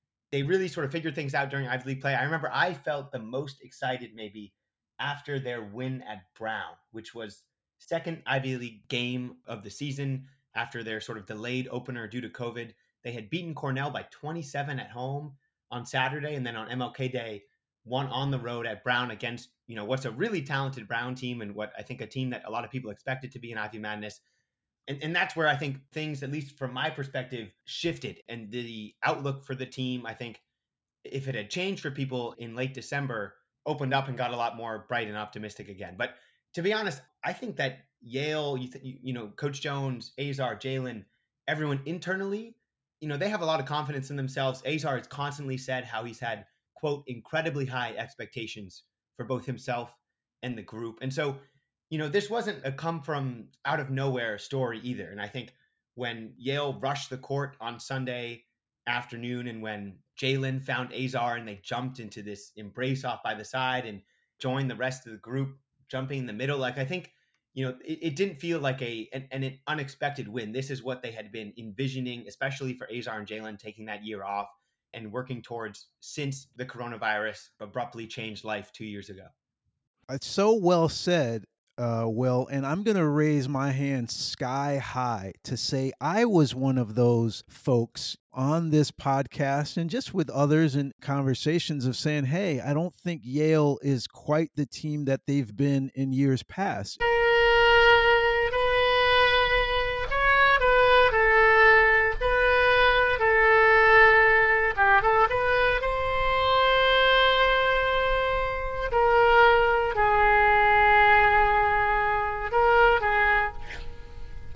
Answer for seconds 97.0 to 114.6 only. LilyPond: \new Staff \with { instrumentName = "oboe" } { \time 4/4 \tempo 4 = 116 ais'2. b'4~ | b'2 cis''4 b'4 | a'2 b'2 | a'2. g'8 a'8 |
b'4 c''2.~ | c''2. ais'4~ | ais'4 gis'2.~ | gis'2 ais'4 gis'4 | }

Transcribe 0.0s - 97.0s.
they really sort of figured things out during Ivy League play. I remember I felt the most excited maybe after their win at Brown, which was second Ivy League game of the season after their sort of delayed opener due to COVID. They had beaten Cornell by 27 at home on Saturday, and then on MLK Day, won on the road at Brown against you know what's a really talented Brown team and what I think a team that a lot of people expected to be an Ivy Madness. And, and that's where I think things, at least from my perspective, shifted. And the outlook for the team, I think, if it had changed for people in late December, opened up and got a lot more bright and optimistic again. But to be honest, I think that Yale, you, th- you know, Coach Jones, Azar, Jalen, everyone internally, you know, they have a lot of confidence in themselves. Azar has constantly said how he's had, quote, incredibly high expectations for both himself and the group. And so you know, this wasn't a come from out of nowhere story either. And I think when Yale rushed the court on Sunday afternoon and when Jalen found Azar and they jumped into this embrace off by the side and joined the rest of the group jumping in the middle, like I think, you know, it, it didn't feel like a an, an, unexpected win. This is what they had been envisioning, especially for Azar and Jalen taking that year off and working towards since the coronavirus abruptly changed life two years ago. It's so well said uh, Will, and I'm going to raise my hand sky high to say I was one of those folks on this podcast and just with others in conversations of saying, hey, I don't think Yale is quite the team that they've been in years past.